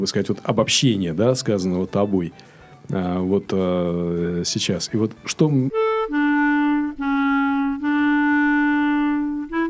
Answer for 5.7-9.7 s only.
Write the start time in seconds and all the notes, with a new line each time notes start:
5.70 A4
6.08 D4
6.98 C#4
7.79 D4
9.49 E4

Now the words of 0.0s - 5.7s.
бы сказать, вот обобщение, да, сказанного тобой а, вот а, сейчас. И вот что